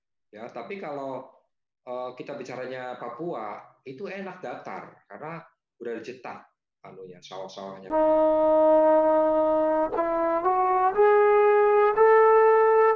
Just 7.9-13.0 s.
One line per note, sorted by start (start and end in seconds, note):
7.90 9.90 D#4
9.95 10.43 E4
10.43 10.93 F#4
10.94 11.94 G#4
11.96 12.95 A4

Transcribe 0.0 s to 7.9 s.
Ya, tapi kalau uh, kita bicaranya Papua itu enak datar karena udah dicetak anunya sawah-sawahnya.